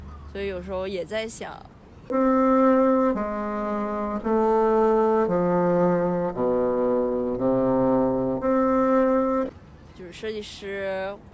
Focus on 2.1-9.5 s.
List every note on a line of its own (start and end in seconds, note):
2.10 3.14 C4
3.14 4.19 G#3
4.23 5.27 A3
5.27 6.32 F3
6.33 7.37 B2
7.37 8.40 C3
8.40 9.45 C4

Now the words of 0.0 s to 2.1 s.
所以有时候也在想，